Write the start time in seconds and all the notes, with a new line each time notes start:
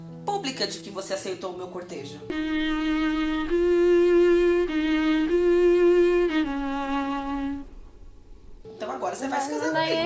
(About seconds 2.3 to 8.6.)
2.30 D#4
3.49 F4
4.68 D#4
5.28 F4
6.29 D#4
6.44 C#4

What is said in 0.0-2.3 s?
pública de que você aceitou o meu cortejo.